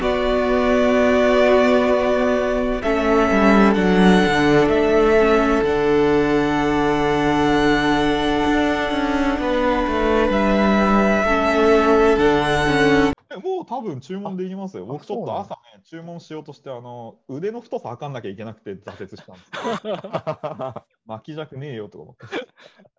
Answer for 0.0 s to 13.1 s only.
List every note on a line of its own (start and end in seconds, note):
0.00 2.81 B3
0.00 2.81 F#4
0.00 2.82 D5
2.82 3.30 A3
2.82 3.75 C#4
2.82 9.39 A4
2.82 3.73 E5
3.31 3.76 G3
3.73 4.22 F#3
3.73 5.15 D4
3.73 4.67 F#5
4.26 4.66 D3
4.66 5.60 A3
4.66 5.63 E5
5.18 5.65 C#4
5.62 8.43 D3
5.62 11.27 D4
5.62 10.31 F#5
8.46 8.91 D4
8.91 9.38 C#4
9.39 9.86 B3
9.39 11.24 B4
9.86 10.29 A3
10.29 11.23 G3
10.29 12.18 E5
11.23 12.17 A3
11.23 12.18 C#4
11.23 13.12 A4
12.17 13.11 D3
12.17 12.64 D4
12.17 13.12 F#5
12.67 13.13 C#4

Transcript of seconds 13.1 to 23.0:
え、もう多分注文できますよ。あ僕ちょっとあ朝ね、注文しようとして、あの、腕の太さ測んなきゃいけなくて挫折したんですけど、 巻き尺ねえよとか思って。